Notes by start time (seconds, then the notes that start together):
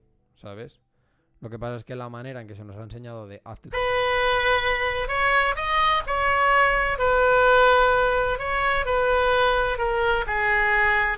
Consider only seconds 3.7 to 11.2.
3.72 B4
5.08 C#5
5.55 D#5
6.07 C#5
6.98 B4
8.38 C#5
8.85 B4
9.78 A#4
10.26 G#4